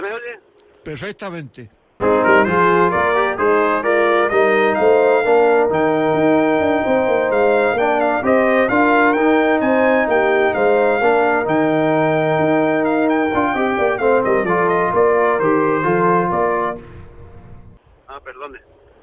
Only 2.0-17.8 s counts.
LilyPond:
<<
  \new Staff \with { instrumentName = "trumpet" } { \time 4/4 \tempo 4 = 130 gis'8 ais'8 c''4 d''4 c''4 | d''4 dis''4 f''2 | g''2.~ g''8 f''8~ | f''8 g''8 f''8 dis''4 f''4 g''8~ |
g''8 gis''4 g''4 f''4.~ | f''8 g''2. f''8 | g''2 f''8 dis''8 d''8 dis''8 | d''4 c''2 d''4 | }
  \new Staff \with { instrumentName = "horn" } { \time 4/4 dis'4 gis'4 ais'4 dis'4 | f'4 ais'4 c''4 ais'4~ | ais'2~ ais'8 c''4.~ | c''8 d''4 c''4 ais'4.~ |
ais'8 c''4 g'4 c''4 ais'8~ | ais'1~ | ais'4 dis''8 d''8 c''8 ais'8 a'4 | ais'2 a'4 ais'4 | }
  \new Staff \with { instrumentName = "trombone" } { \time 4/4 c'4 f'4. g'8 gis'4 | ais'4 dis'2 d'4 | dis'1~ | dis'8 d'4 g'4 f'4 dis'8~ |
dis'2.~ dis'8 d'8~ | d'8 dis'2.~ dis'8~ | dis'8 f'8 g'4 c'4 f'4~ | f'4 g'4 f'2 | }
  \new Staff \with { instrumentName = "tuba" } { \time 4/4 gis8 g8 f4 ais4 gis4~ | gis4 g4 a4 ais4 | dis4 dis'4 d'8 c'8 ais8 gis8~ | gis8 ais4 c'4 d'4 dis'8~ |
dis'8 c'4 ais4 gis4 ais8~ | ais8 dis2 dis'4.~ | dis'8 d'8 c'8 ais8 a8 g8 f4 | ais4 dis4 f4 ais4 | }
>>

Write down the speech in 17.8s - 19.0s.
Ah, perdone.